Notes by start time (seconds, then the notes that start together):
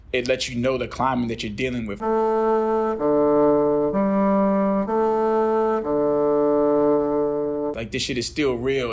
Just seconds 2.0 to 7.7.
2.00 A3
2.98 D3
3.92 G3
4.86 A3
5.83 D3